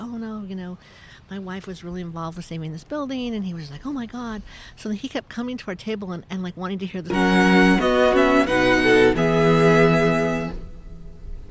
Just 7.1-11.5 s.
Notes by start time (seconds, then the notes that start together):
7.10 F#3 C#4 A#4 F#5
7.79 B3 F#4 D#5
8.12 C#4 E5
8.46 B2 D#4 B4 F#5
8.83 A4
9.14 E3 B3 G#4 E5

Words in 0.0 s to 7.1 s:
"Oh no, you know, my wife was really involved with saving this building," and he was like, "Oh my god!" So then he kept coming to our table and, and like wanting to hear the